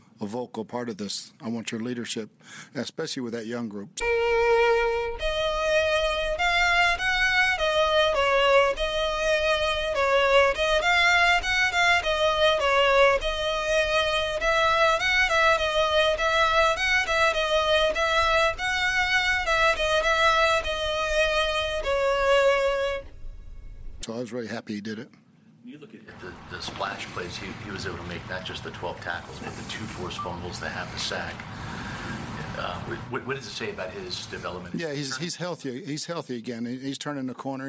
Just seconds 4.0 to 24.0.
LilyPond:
\new Staff \with { instrumentName = "violin" } { \time 4/4 \tempo 4 = 101 ais'2 dis''2 | f''4 fis''4 dis''4 cis''4 | dis''2 cis''4 dis''8 f''8~ | f''8 fis''8 f''8 dis''4 cis''4 dis''8~ |
dis''4. e''4 fis''8 e''8 dis''8~ | dis''8 e''4 fis''8 e''8 dis''4 e''8~ | e''8 fis''4. e''8 dis''8 e''4 | dis''2 cis''2 | }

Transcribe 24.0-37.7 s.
So I was really happy he did it. When you look at the, the splash plays he, he was able to make, not just the 12 tackles, but the two forced fumbles, the half the sack. Uh, what, what, does it say about his development? Yeah, he's he's healthy. He's healthy again. He's turning the corner.